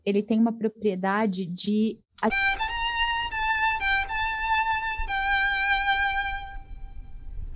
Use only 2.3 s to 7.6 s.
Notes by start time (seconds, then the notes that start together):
2.30 G5
2.58 A5
2.68 A#5
3.31 A5
3.79 G5
4.08 A5
5.07 G5